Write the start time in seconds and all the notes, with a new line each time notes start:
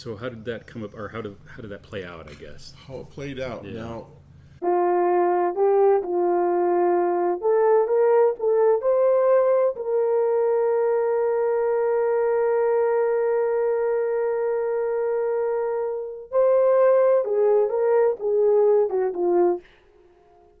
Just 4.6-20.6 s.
4.61 F4
5.55 G4
6.02 F4
7.41 A4
7.87 A#4
8.39 A4
8.81 C5
9.76 A#4
16.31 C5
17.25 G#4
17.69 A#4
18.19 G#4
18.89 F#4
19.13 F4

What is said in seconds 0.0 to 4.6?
So how did that come up, or how did how did that play out? I guess. how it played out. Yeah. Now,